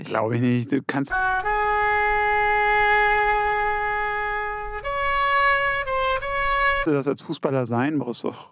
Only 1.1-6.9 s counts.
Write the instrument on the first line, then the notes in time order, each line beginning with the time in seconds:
oboe
1.10 F#4
1.43 G#4
4.83 C#5
5.85 C5
6.21 C#5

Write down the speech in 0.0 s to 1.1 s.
Glaube ich nicht. Du, kannst